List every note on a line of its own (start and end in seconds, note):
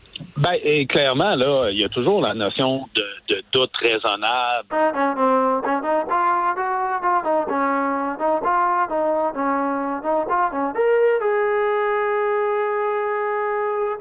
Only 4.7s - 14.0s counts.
4.71 4.94 D#4
4.94 5.16 C#4
5.16 5.63 C4
5.65 5.82 C#4
5.82 6.06 D#4
6.10 6.56 F4
6.56 7.02 F#4
7.02 7.24 F4
7.24 7.47 D#4
7.49 8.18 C#4
8.18 8.41 D#4
8.44 8.89 F4
8.89 9.33 D#4
9.33 10.03 C#4
10.03 10.26 D#4
10.29 10.51 F4
10.51 10.74 C#4
10.74 11.20 A#4
11.20 13.99 G#4